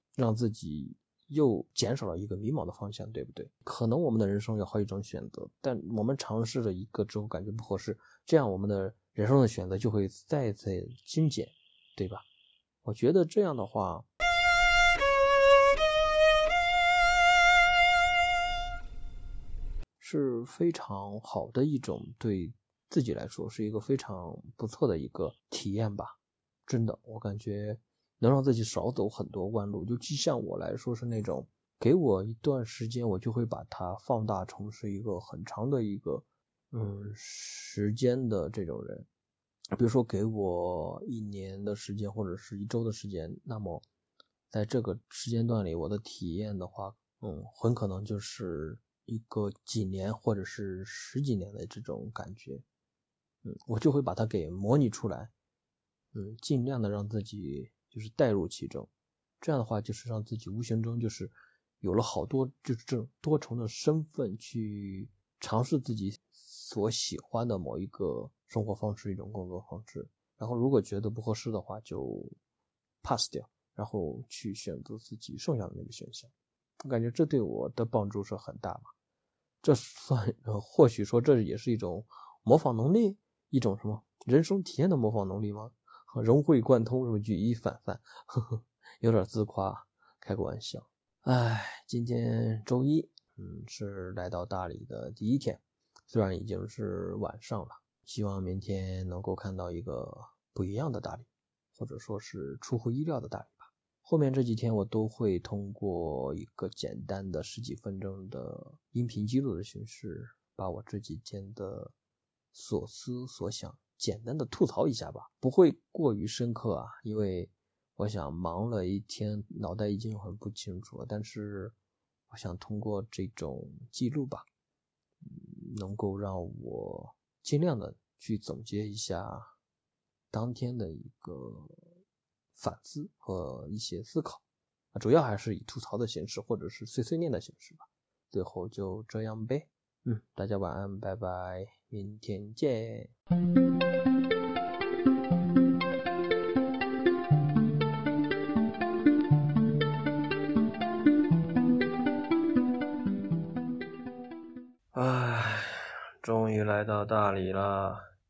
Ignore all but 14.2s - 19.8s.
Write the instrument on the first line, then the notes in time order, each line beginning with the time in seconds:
violin
14.20 F5
14.99 C#5
15.77 D#5
16.49 F5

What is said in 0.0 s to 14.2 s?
让自己。又减少了一个迷茫的方向，对不对？可能我们的人生有好几种选择，但我们尝试了一个之后感觉不合适，这样我们的人生的选择就会再再精简，对吧？我觉得这样的话